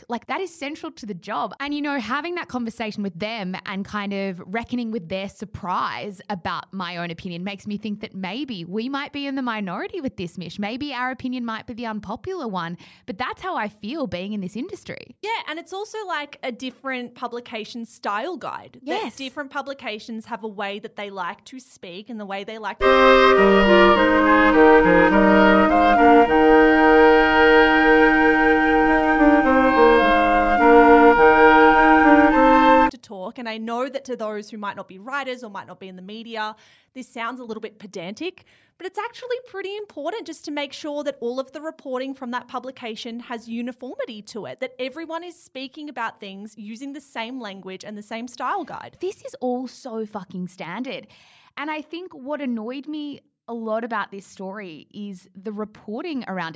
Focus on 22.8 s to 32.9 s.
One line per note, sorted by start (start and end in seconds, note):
22.80 23.37 C4
22.80 23.65 G4
22.80 23.35 C5
22.80 23.66 D#5
23.35 23.94 G3
23.35 24.22 A#4
23.65 23.94 F4
23.65 23.96 D5
23.95 24.53 G#3
23.95 25.95 D#4
23.95 24.52 C5
24.25 24.52 G#4
24.52 24.82 D#3
24.52 24.81 G4
24.52 25.10 A#4
24.83 25.10 F3
24.83 25.11 G#4
25.10 25.67 G3
25.10 25.68 A#4
25.10 25.69 D#5
25.67 25.96 G#3
25.67 25.96 C5
25.67 26.27 F5
25.95 26.26 A#3
25.95 26.24 D4
25.95 29.42 A#4
26.26 28.86 D#3
26.26 30.57 D#4
26.26 29.98 G5
28.86 29.15 D#4
29.17 29.43 D4
29.43 29.72 C4
29.43 30.59 C5
29.75 30.01 A#3
29.98 30.58 G#3
29.98 31.13 F5
30.57 31.16 A#3
30.57 31.14 D4
30.57 32.32 A#4
31.16 31.72 D#3
31.16 32.89 D#4
31.16 32.30 G5
31.72 32.01 D#4
32.03 32.32 D4
32.30 32.89 C4
32.30 32.89 C5
32.30 32.87 A5